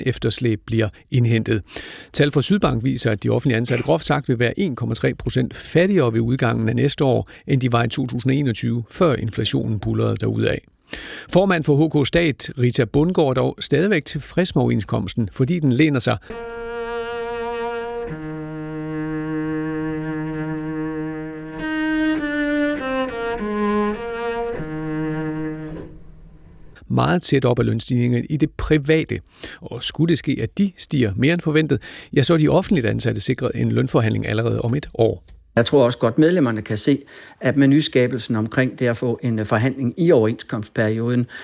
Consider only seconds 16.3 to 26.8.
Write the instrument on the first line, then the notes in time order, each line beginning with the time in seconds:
cello
16.30 A#3
18.09 D#3
21.59 D#4
22.18 D4
22.79 C4
23.08 A#3
23.39 G#3
23.94 A#3
24.58 D#3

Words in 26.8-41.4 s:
meget tæt op af lønstigningen i det private. Og skulle det ske, at de stiger mere end forventet, ja, så er de offentligt ansatte sikret en lønforhandling allerede om et år. Jeg tror også godt, medlemmerne kan se, at med nyskabelsen omkring det at få en øh, forhandling i overenskomstperioden,